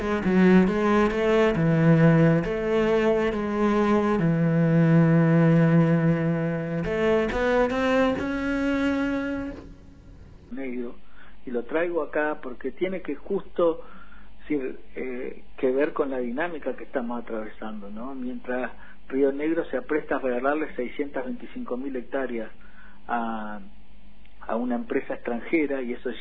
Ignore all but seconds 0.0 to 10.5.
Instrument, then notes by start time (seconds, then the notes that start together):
cello
0.00 G#3
0.24 F#3
0.67 G#3
1.10 A3
1.55 E3
2.44 A3
3.32 G#3
4.19 E3
6.84 A3
7.32 B3
7.70 C4
8.18 C#4